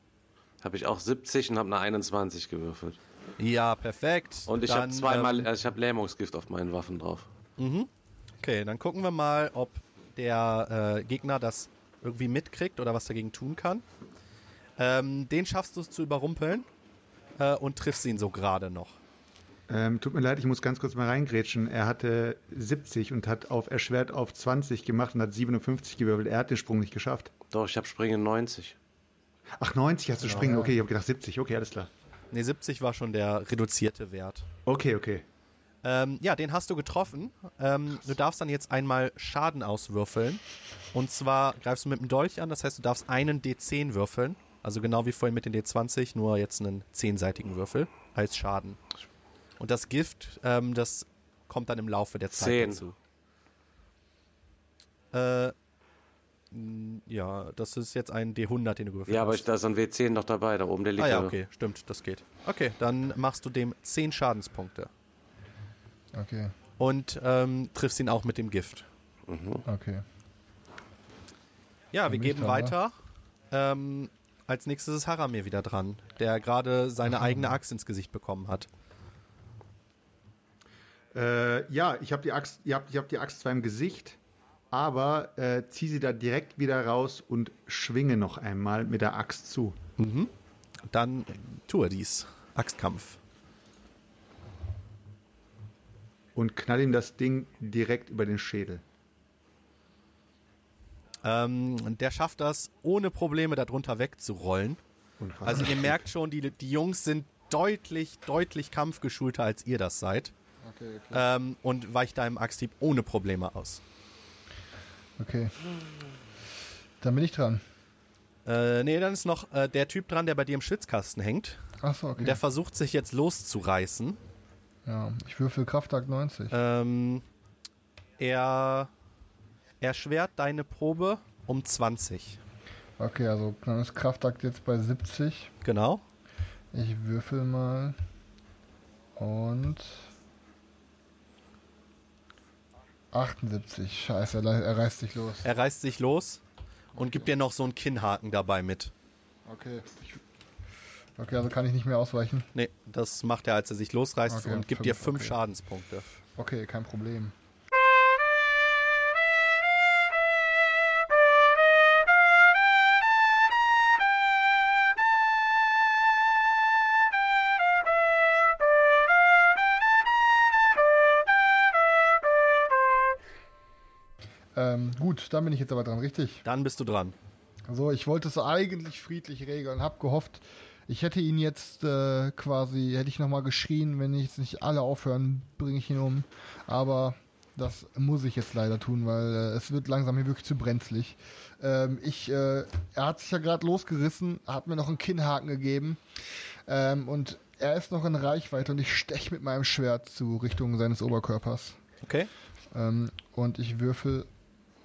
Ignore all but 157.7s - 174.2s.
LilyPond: \new Staff \with { instrumentName = "trumpet" } { \time 4/4 \tempo 4 = 124 c''4 d''2 e''4 | f''4 e''2 d''4 | dis''4 f''4 g''4 a''4 | ais''4 g''2 a''4~ |
a''2.~ a''8 g''8~ | g''8 f''8 e''4. d''4 f''8~ | f''8 g''8 a''8 ais''4 a''8 d''4 | g''4 e''4 d''4 c''4 | }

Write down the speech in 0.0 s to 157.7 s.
Habe ich auch 70 und habe eine 21 gewürfelt. Ja, perfekt. Und ich habe zweimal, ähm, also ich habe Lähmungsgift auf meinen Waffen drauf. Okay, dann gucken wir mal, ob der äh, Gegner das irgendwie mitkriegt oder was dagegen tun kann. Ähm, den schaffst du es zu überrumpeln äh, und triffst ihn so gerade noch. Ähm, tut mir leid, ich muss ganz kurz mal reingrätschen. Er hatte 70 und hat auf erschwert auf 20 gemacht und hat 57 gewürfelt. Er hat den Sprung nicht geschafft. Doch, ich habe Springen 90. Ach, 90 hast du springen. Okay, ich habe gedacht 70. Okay, alles klar. Ne, 70 war schon der reduzierte Wert. Okay, okay. Ähm, ja, den hast du getroffen. Ähm, du darfst dann jetzt einmal Schaden auswürfeln. Und zwar greifst du mit dem Dolch an, das heißt, du darfst einen D10 würfeln. Also genau wie vorhin mit den D20, nur jetzt einen zehnseitigen Würfel als Schaden. Und das Gift, ähm, das kommt dann im Laufe der Zeit Zehn. dazu. Äh, ja, das ist jetzt ein D100, den du gewürfelt Ja, aber hast. ich, da ist ein W10 noch dabei, da oben, der liegt Ah ja, okay, stimmt, das geht. Okay, dann machst du dem 10 Schadenspunkte. Okay, Und ähm, triffst ihn auch mit dem Gift. okay. Ja, Dann wir bin ich geben dran, weiter. Ähm, als nächstes ist Haramir wieder dran, der gerade seine eigene Axt ins Gesicht bekommen hat. Äh, ja, ich habe die Axt, ihr habt, ich habe die Axt zwar im Gesicht, aber äh, zieh sie da direkt wieder raus und schwinge noch einmal mit der Axt zu. Dann äh, tue dies. Axtkampf. Und knall ihm das Ding direkt über den Schädel. Ähm, der schafft das, ohne Probleme darunter wegzurollen. Unfassbar. Also ihr merkt schon, die, die Jungs sind deutlich, deutlich kampfgeschulter, als ihr das seid. Okay, klar. Ähm, und weicht deinem Axthieb ohne Probleme aus. Okay. Dann bin ich dran. Äh, nee, dann ist noch äh, der Typ dran, der bei dir im Schwitzkasten hängt. Achso, okay. Der versucht sich jetzt loszureißen. ja, ich würfel Kraftakt 90. Ähm, er erschwert deine Probe um 20. Okay, also dann ist Kraftakt jetzt bei 70. Genau. Ich würfel mal. Und. 78. Scheiße, er, reißt sich los. Er reißt sich los und gibt dir noch so einen Kinnhaken dabei mit. Okay. Okay, also kann ich nicht mehr ausweichen. Nee, das macht er, als er sich losreißt Okay, und gibt dir fünf, fünf okay. Schadenspunkte. Okay, kein Problem.